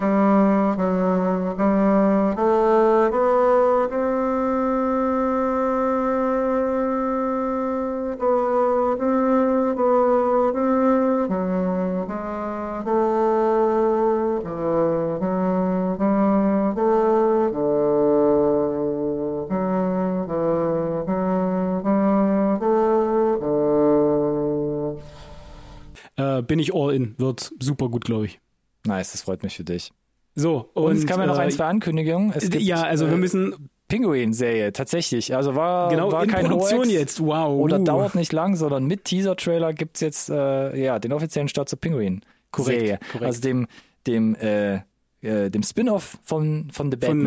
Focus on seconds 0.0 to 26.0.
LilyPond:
\new Staff \with { instrumentName = "bassoon" } { \time 4/4 \tempo 4 = 77 g4 fis4 g4 a4 | b4 c'2.~ | c'2~ c'8 b4 c'8~ | c'8 b4 c'4 fis4 gis8~ |
gis8 a2 e4 fis8~ | fis8 g4 a4 d4.~ | d4 fis4 e4 fis4 | g4 a4 d2 | }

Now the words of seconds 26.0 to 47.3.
Äh, bin ich all in, wird super gut, glaube ich. Nice, das freut mich für dich. So, Und, es kam ja noch äh, ein, zwei Ankündigungen. Es gibt, ja, also äh, wir müssen Pinguin-Serie, tatsächlich. Also war, genau war in kein Produktion Hoax jetzt. Wow. Oder uh. dauert nicht lang, sondern mit Teaser-Trailer gibt's jetzt äh, ja den offiziellen Start zur Pinguin-Serie. Also dem, dem, äh, äh, dem Spin-off von, von The Batman.